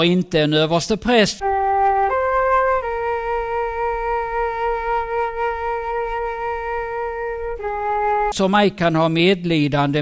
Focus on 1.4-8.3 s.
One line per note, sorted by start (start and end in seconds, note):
1.40 2.09 G4
2.09 2.81 C5
2.81 7.57 A#4
7.59 8.32 G#4